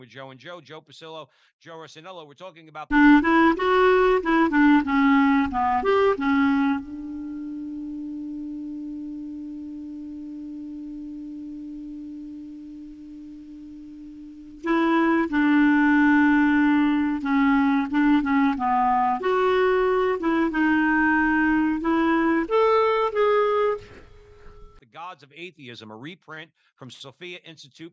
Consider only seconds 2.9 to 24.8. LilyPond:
\new Staff \with { instrumentName = "clarinet" } { \time 4/4 \tempo 4 = 92 d'8 e'8 fis'4 e'8 d'8 cis'4 | b8 g'8 cis'4 d'2~ | d'1~ | d'1~ |
d'2 e'4 d'4~ | d'2 cis'4 d'8 cis'8 | b4 fis'4. e'8 dis'4~ | dis'4 e'4 a'4 gis'4 | }